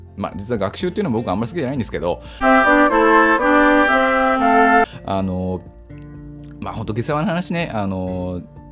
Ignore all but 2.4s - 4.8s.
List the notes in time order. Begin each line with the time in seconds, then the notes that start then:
2.40 C4 G4 E5
2.64 B3 D4 D5
2.89 A3 E4 A4 C5
3.36 B3 D4 G4 D5
3.87 C4 E5
4.38 A3 A4 F5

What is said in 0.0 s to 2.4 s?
まあ実は学習っていうのは僕あんまり好きじゃないんですけど